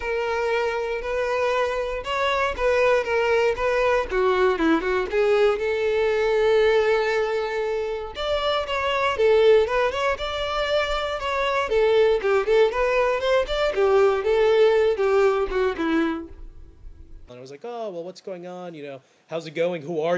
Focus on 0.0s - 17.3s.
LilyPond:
\new Staff \with { instrumentName = "violin" } { \time 4/4 \tempo 4 = 118 ais'2 b'2 | cis''4 b'4 ais'4 b'4 | fis'4 e'8 fis'8 gis'4 a'4~ | a'1 |
d''4 cis''4 a'4 b'8 cis''8 | d''2 cis''4 a'4 | g'8 a'8 b'4 c''8 d''8 g'4 | a'4. g'4 fis'8 e'4 | }